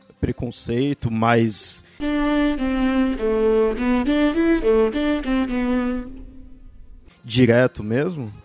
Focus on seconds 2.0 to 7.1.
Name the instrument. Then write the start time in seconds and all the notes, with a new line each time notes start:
viola
2.00 D4
2.58 C4
3.19 A3
3.77 B3
4.05 D4
4.34 E4
4.62 A3
4.93 D4
5.24 C4
5.48 B3